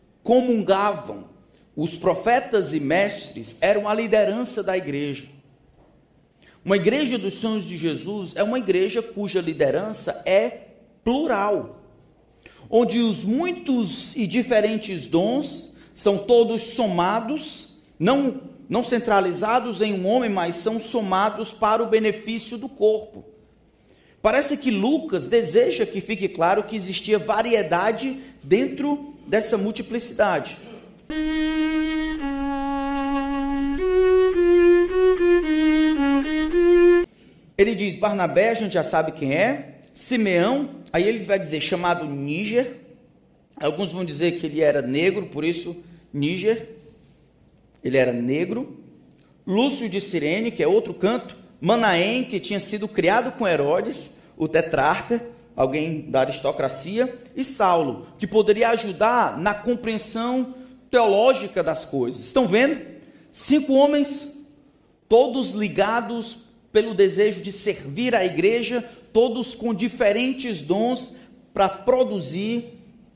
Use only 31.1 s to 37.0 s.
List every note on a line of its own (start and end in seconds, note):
31.10 32.18 D#4
32.19 33.78 C#4
33.78 34.32 F#4
34.33 34.87 F4
34.90 35.17 F#4
35.18 35.43 F4
35.43 35.95 D#4
35.95 36.22 C#4
36.24 36.51 D#4
36.51 37.04 F4